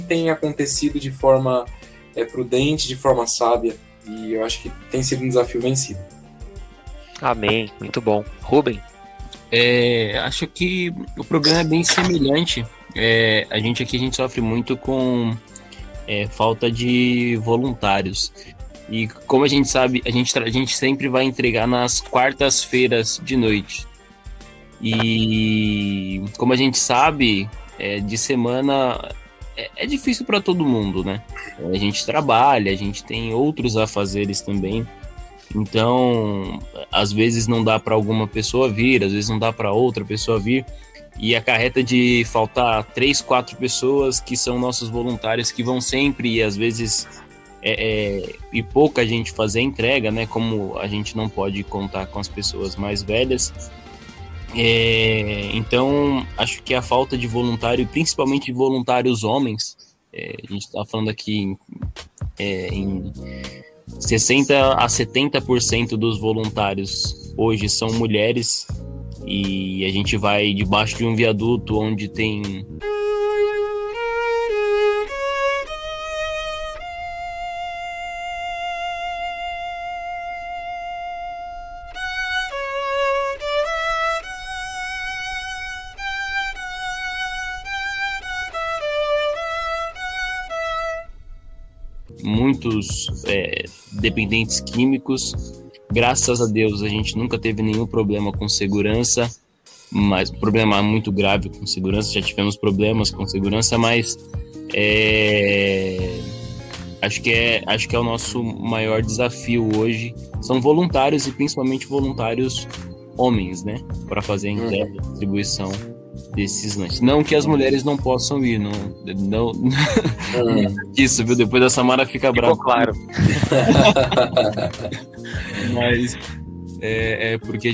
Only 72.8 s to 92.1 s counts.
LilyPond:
\new Staff \with { instrumentName = "violin" } { \time 4/4 \tempo 4 = 105 gis'2 ais'4 gis'4 | cis''4 dis''2 f''4~ | f''1~ | f''1 |
fis''4 cis''4. d''8 e''4 | fis''2. g''4 | fis''2 g''4 fis''8 e''8 | d''4 e''4 fis''4 e''4 | }